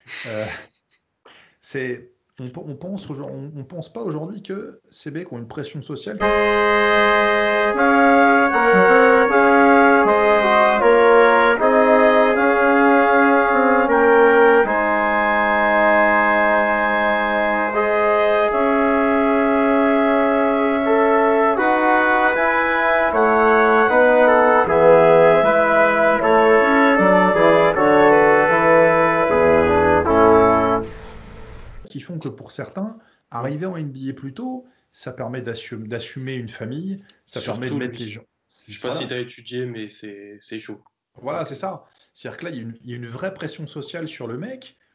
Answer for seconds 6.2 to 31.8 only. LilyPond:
<<
  \new Staff \with { instrumentName = "clarinet" } { \time 4/4 \tempo 4 = 78 dis''2 f''4 fis''4 | f''4 dis''4 cis''4 dis''4 | f''2 g''4 gis''4~ | gis''2. dis''4 |
e''1 | fis''4 gis''4 fis''2 | e''2 cis''4 d''4 | cis''8 b'2~ b'8 a'4 | }
  \new Staff \with { instrumentName = "trumpet" } { \time 4/4 c''2 cis''2~ | cis''4 c''4 ais'4 gis'4~ | gis'2 ais'4 c''4~ | c''1 |
cis''1 | b'2 cis''4 b'8 a'8 | gis'4 b'4 a'4. gis'8 | a'2 gis'4 e'4 | }
  \new Staff \with { instrumentName = "trombone" } { \time 4/4 gis'2. ais'4 | gis'4. fis'8 f'4 dis'4 | cis'2. dis'4~ | dis'2. gis'4~ |
gis'2. a'4 | fis'4 e'2 dis'4 | b4 e'2 d'8 e'8 | fis'4 e'4. d'8 cis'4 | }
  \new Staff \with { instrumentName = "bassoon" } { \time 4/4 gis2 cis'4 ais16 fis16 c'8 | cis'4 gis4 ais4 c'4 | cis'4. c'8 ais4 gis4~ | gis1 |
cis'1 | dis'4 e'4 a4 b4 | e4 gis4 a8 cis'8 fis8 e8 | d4 e4 e,4 a,4 | }
>>